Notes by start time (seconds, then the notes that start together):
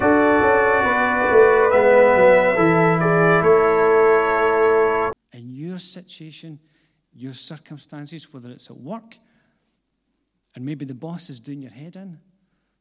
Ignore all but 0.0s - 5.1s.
0.00 D4 F#4 A4 D5
0.41 C#4
0.83 B3 B4
1.30 A3
1.70 G#3 B3 E5
2.15 F#3
2.55 E3 E4 A4
2.99 G#4 D5
3.42 A3 A4 C#5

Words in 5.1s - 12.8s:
In your situation, your circumstances, whether it's at work, and maybe the boss is doing your head in,